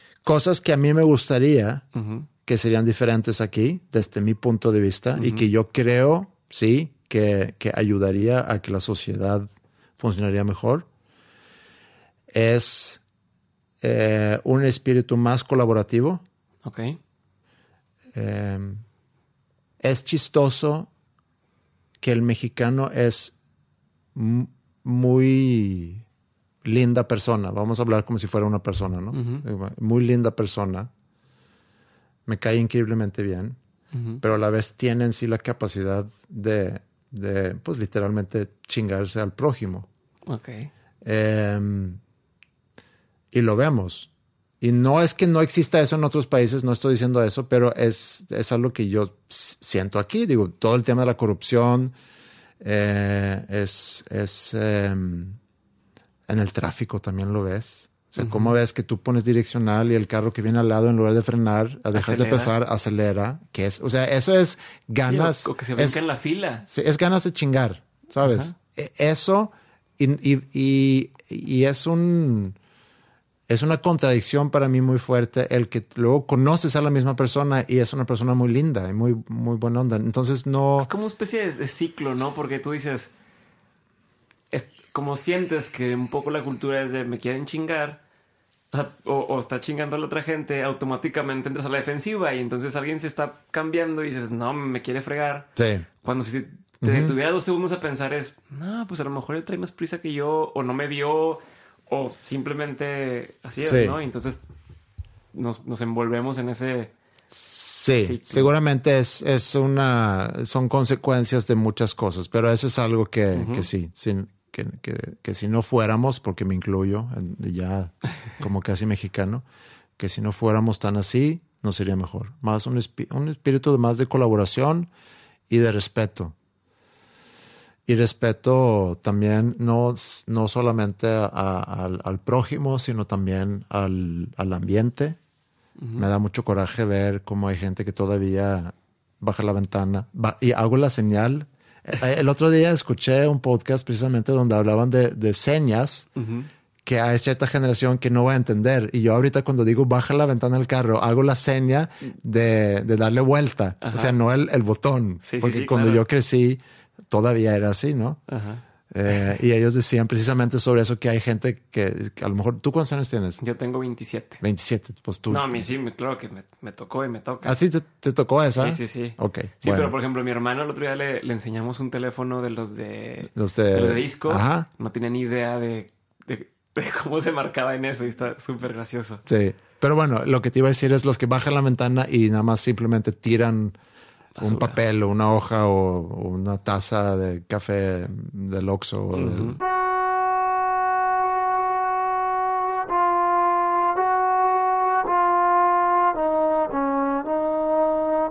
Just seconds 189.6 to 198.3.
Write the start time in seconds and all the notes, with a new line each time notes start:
189.60 F#4
192.88 F4
193.96 F#4
195.06 F4
196.15 D#4
196.72 C#4
197.25 D#4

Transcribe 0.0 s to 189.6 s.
cosas que a mí me gustaría que serían diferentes aquí, desde mi punto de vista, y que yo creo, sí, que, ayudaría a que la sociedad funcionaría mejor, es eh, un espíritu más colaborativo. Ok. Em, es chistoso que el mexicano es muy linda persona, vamos a hablar como si fuera una persona, ¿no? Muy linda persona, me cae increíblemente bien, pero a la vez tiene en sí la capacidad de, de pues literalmente chingarse al prójimo. Ok. Em, y lo vemos. Y no es que no exista eso en otros países, no estoy diciendo eso, pero es, es algo que yo siento aquí. Digo, todo el tema de la corrupción eh, es, es em, en el tráfico también lo ves. O sea, ¿cómo ves que tú pones direccional y el carro que viene al lado, en lugar de frenar, a dejar de pesar, acelera? Que es, o sea, eso es ganas. o, que se venga en la fila. Es ganas de chingar, ¿sabes? E, eso, y, y, y, es un. Es una contradicción para mí muy fuerte el que luego conoces a la misma persona y es una persona muy linda y muy, muy buena onda. Entonces no. Es como una especie de, de ciclo, ¿no? Porque tú dices como sientes que un poco la cultura es de me quieren chingar o, está chingando a la otra gente, automáticamente entras a la defensiva y entonces alguien se está cambiando y dices, no, me quiere fregar. Sí. Cuando si te detuviera dos segundos a pensar es, no, pues a lo mejor él trae más prisa que yo o no me vio o simplemente así es, ¿no? Y entonces nos, nos envolvemos en ese... Sí, seguramente es, es una, son consecuencias de muchas cosas, pero eso es algo que, que sí, sin, que, que, si no fuéramos, porque me incluyo ya como casi mexicano, que si no fuéramos tan así, no sería mejor. Más un, un espíritu de más de colaboración y de respeto. Y respeto también no, no solamente al, al, prójimo, sino también al, al ambiente. Me da mucho coraje ver cómo hay gente que todavía baja la ventana y hago la señal el otro día escuché un podcast precisamente donde hablaban de, señas que hay cierta generación que no va a entender. Y yo ahorita cuando digo baja la ventana del carro, hago la seña de, darle vuelta. O sea, no el, botón. porque cuando yo crecí todavía era así, ¿no? Ajá. Eh, y ellos decían precisamente sobre eso que hay gente que, a lo mejor, ¿tú cuántos años tienes? Yo tengo 27. 27, pues tú. No, a mí sí, claro que me, tocó y me toca. ¿Ah, sí te, tocó esa? Sí, sí, sí. Ok. Sí, pero por ejemplo, mi hermano el otro día le, enseñamos un teléfono de los de, los de, disco. Ajá. No tenía ni idea de, cómo se marcaba en eso y está súper gracioso. Sí. Pero bueno, lo que te iba a decir es los que bajan la ventana y nada más simplemente tiran un papel o una hoja o, una taza de café del Oxxo